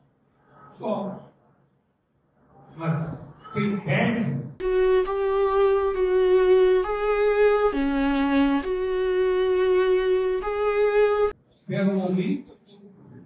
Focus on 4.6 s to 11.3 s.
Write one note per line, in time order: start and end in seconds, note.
4.60 5.05 F#4
5.05 5.94 G4
5.94 6.83 F#4
6.83 7.73 G#4
7.73 8.62 C#4
8.63 10.42 F#4
10.42 11.31 G#4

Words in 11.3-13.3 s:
espera um momento,